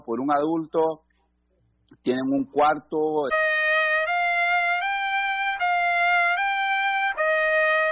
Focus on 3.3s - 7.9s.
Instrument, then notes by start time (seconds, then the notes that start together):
trumpet
3.30 D#5
4.06 F5
4.81 G5
5.59 F5
6.36 G5
7.16 D#5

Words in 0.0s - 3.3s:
por un adulto tienen un cuarto